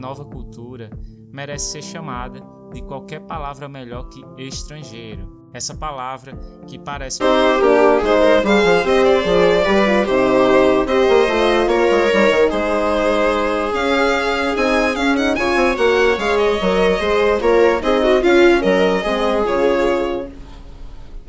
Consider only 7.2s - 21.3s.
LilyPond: <<
  \new Staff \with { instrumentName = "violin" } { \time 4/4 \tempo 4 = 147 c''4 g'4 c''4 f''4 | dis''8 d''2~ d''8 c''4~ | c''4 dis''2 cis''4~ | cis''4 c''2. |
f''2 gis''4 f''8 fis''8 | gis''4 fis''4 f''8 dis''4.~ | dis''4 cis''4 dis''4 f''4 | dis''2 cis''2 | }
  \new Staff \with { instrumentName = "viola" } { \time 4/4 g'2 gis'8 ais'8 c''4~ | c''2 b'4 g'4~ | g'4 c''2 ais'4~ | ais'4 gis'2.~ |
gis'1 | cis''1 | c''4 ais'4 gis'8 fis'8 f'4 | ais'4 gis'2. | }
  \new Staff \with { instrumentName = "horn" } { \time 4/4 dis'4 d'4 dis'4 gis'4 | g'4 gis'4 g'8 f'8 dis'4~ | dis'4 g'4 f'2 | dis'1 |
cis'2 dis'4 cis'8 dis'8 | f'4 fis'4 gis'4 ais'4 | gis'4 f'4 dis'4 cis'4~ | cis'4 c'4 f'2 | }
  \new Staff \with { instrumentName = "bassoon" } { \time 4/4 c'4 ais4 gis4 g8 f8 | c'4 f4 g4 c4~ | c4 c'8 ais8 a4 ais8 gis8 | g8 dis8 gis2. |
cis'2 c'4 cis'4 | cis8 c'8 ais4 gis4 fis4 | gis4 ais4 c'4 cis'4 | fis4 gis4 cis2 | }
>>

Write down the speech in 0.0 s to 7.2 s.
nova cultura merece ser chamada de qualquer palavra melhor que estrangeiro. Essa palavra que parece